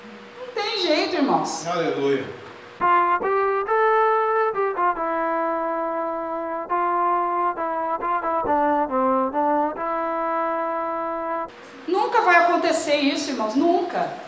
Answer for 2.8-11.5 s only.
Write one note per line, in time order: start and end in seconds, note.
2.80 3.21 F4
3.22 3.66 G4
3.66 4.53 A4
4.54 4.75 G4
4.76 4.96 F4
4.96 6.69 E4
6.69 7.56 F4
7.56 8.00 E4
8.01 8.22 F4
8.22 8.44 E4
8.46 8.88 D4
8.88 9.32 C4
9.32 9.75 D4
9.76 11.49 E4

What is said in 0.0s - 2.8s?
Não tem jeito, irmãos. Aleluia.